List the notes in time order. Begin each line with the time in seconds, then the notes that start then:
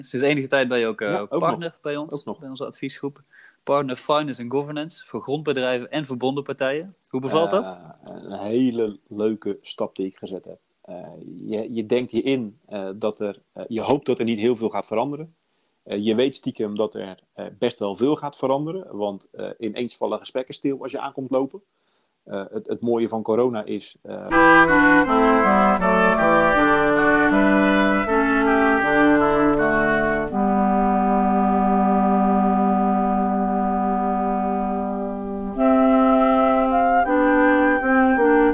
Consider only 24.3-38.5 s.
24.30 E3 E4 G4 B4
24.66 D4 F#4
25.03 A3 C4 E4 C5
25.42 G3 B3
25.78 F#3 A3 A4 D5
26.16 E3 G4
26.55 D3 D4
26.95 F#4
27.30 G3 B4 E5
28.06 A3 C#4 A4
28.45 G4
28.80 D3 D4 D5
29.19 E4
29.57 A3 F#4
30.28 G3 B3 G4
35.54 C4 E5
36.70 F5
37.04 B3 D4 G5
37.81 C4
38.15 A#3 D4